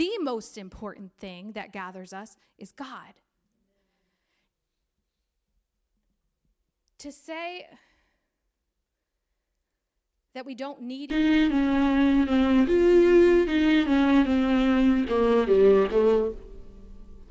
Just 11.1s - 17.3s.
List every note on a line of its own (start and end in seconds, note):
11.10 11.50 D#4
11.50 12.26 C#4
12.26 12.66 C4
12.67 13.47 F4
13.47 13.86 D#4
13.86 14.25 C#4
14.25 15.05 C4
15.09 15.47 A#3
15.47 15.87 G3
15.91 16.31 A3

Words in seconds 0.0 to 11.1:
the most important thing that gathers us is God. To say that we don't need